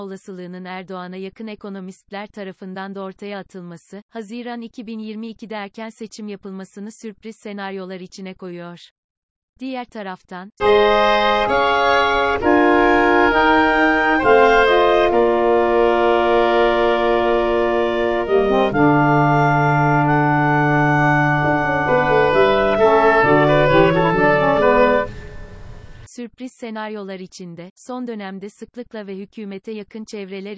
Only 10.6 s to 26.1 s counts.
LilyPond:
<<
  \new Staff \with { instrumentName = "clarinet" } { \time 4/4 \tempo 4 = 133 dis''2 f''2 | gis''2 g''2 | f''4 dis''4 d''2~ | d''1~ |
d''4 dis''4 f''2~ | f''4 fis''2.~ | fis''2 e''2 | d''4 cis''4 d''2 | }
  \new Staff \with { instrumentName = "oboe" } { \time 4/4 c''2 cis''2 | ais'1 | c''2 ais'2~ | ais'1~ |
ais'2 a'2~ | a'1~ | a'4 b'2 a'4~ | a'8 b'4 a'4. b'4 | }
  \new Staff \with { instrumentName = "saxophone" } { \time 4/4 gis'1 | f'2 dis'2 | c'4 f'2.~ | f'1~ |
f'4 ais8 c'8 d'2~ | d'1~ | d'2. cis'4 | fis'4 g'8 fis'16 e'16 d'8 cis'8 b4 | }
  \new Staff \with { instrumentName = "tuba" } { \time 4/4 gis2 cis'2 | d'2 dis'2 | a2 ais2~ | ais1~ |
ais4 g4 d2~ | d1 | d'8 cis'8 b8 a8 g4 a4 | d4 e4 fis4 gis4 | }
>>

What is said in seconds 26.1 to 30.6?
sürpriz senaryolar içinde, son dönemde sıklıkla ve hükümete yakın çevreler